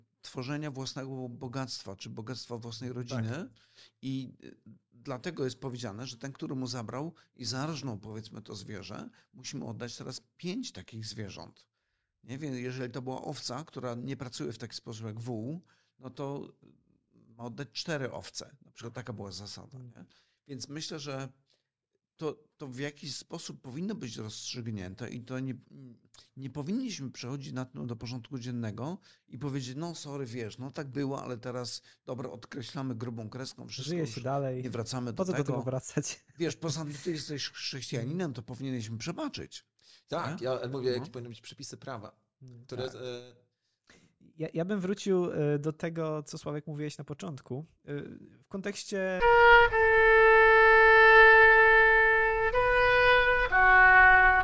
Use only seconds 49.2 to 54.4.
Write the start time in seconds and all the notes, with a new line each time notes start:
49.20 A#4
49.71 A4
52.52 B4
53.50 F#4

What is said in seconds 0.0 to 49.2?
tworzenia własnego bogactwa, czy bogactwa własnej rodziny. Tak. I y, dlatego jest powiedziane, że ten, który mu zabrał i zarżnął, powiedzmy, to zwierzę, musimy oddać teraz pięć takich zwierząt. Nie wiem, jeżeli to była owca, która nie pracuje w taki sposób jak wół, no to ma oddać cztery owce. Na przykład taka była zasada. Nie? Więc myślę, że to, to w jakiś sposób powinno być rozstrzygnięte i to nie, nie powinniśmy przechodzić nad tym do porządku dziennego i powiedzieć, no sorry, wiesz, no tak było, ale teraz, dobra, odkreślamy grubą kreską, wszystko Żyje się dalej. nie wracamy do po co tego. do tego wracać? Wiesz, poza tym, ty jesteś chrześcijaninem, to powinieneś przebaczyć. Tak, nie? ja mówię, jakie no. powinny być przepisy prawa, które tak. Ja, ja bym wrócił e, do tego, co Sławek mówiłeś na początku. E, w kontekście,